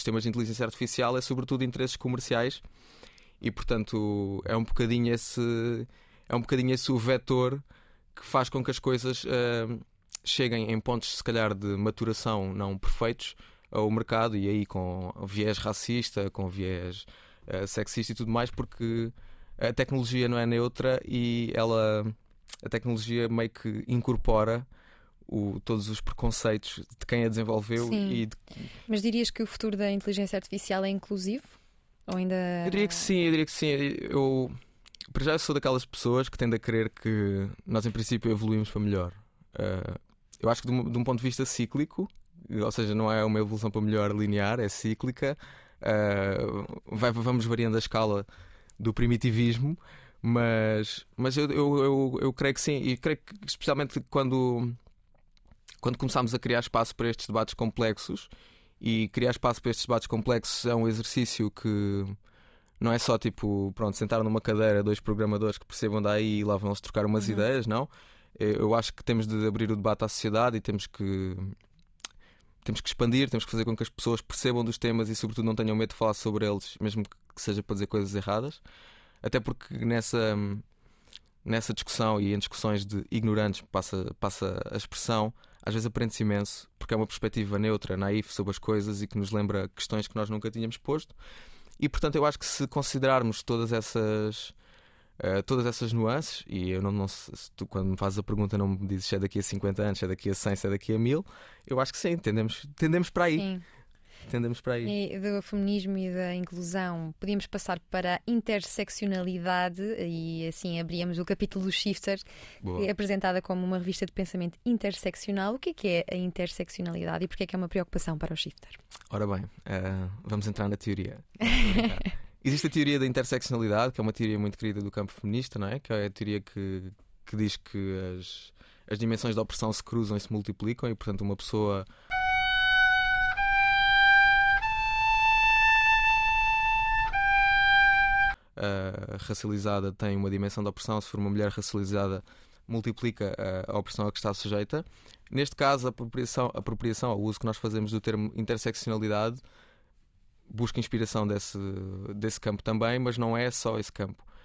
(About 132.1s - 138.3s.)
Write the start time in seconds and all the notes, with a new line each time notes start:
132.10 F#5
133.36 G5
134.61 A5
137.12 G5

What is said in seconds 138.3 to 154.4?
uh, racializada tem uma dimensão de opressão, se for uma mulher racializada, multiplica a, a opressão a que está sujeita. Neste caso, a apropriação, a apropriação, o uso que nós fazemos do termo interseccionalidade busca inspiração desse, desse campo também, mas não é só esse campo.